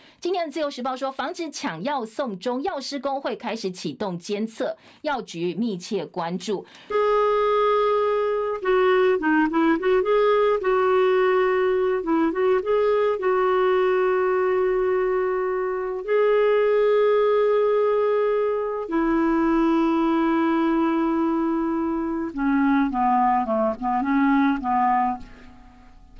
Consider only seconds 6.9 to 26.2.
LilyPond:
\new Staff \with { instrumentName = "clarinet" } { \time 4/4 \tempo 4 = 105 gis'2. fis'4 | dis'8 e'8 fis'8 gis'4 fis'4.~ | fis'4 e'8 fis'8 gis'4 fis'4~ | fis'1 |
gis'1~ | gis'4 e'2.~ | e'2. cis'4 | b4 a8 b8 cis'4 b4 | }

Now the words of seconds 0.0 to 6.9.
今天的自由时报说，防止抢药送中，药师公会开始启动监测，药局密切关注。